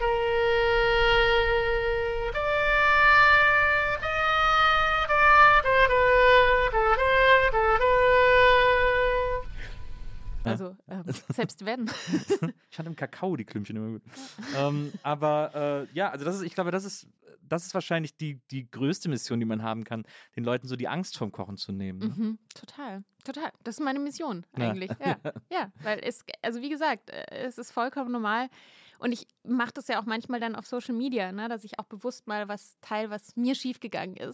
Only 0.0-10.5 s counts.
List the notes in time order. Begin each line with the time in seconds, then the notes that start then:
0.00 A#4
2.34 D5
4.01 D#5
5.08 D5
5.64 C5
5.88 B4
6.72 A4
6.96 C5
7.52 A4
7.79 B4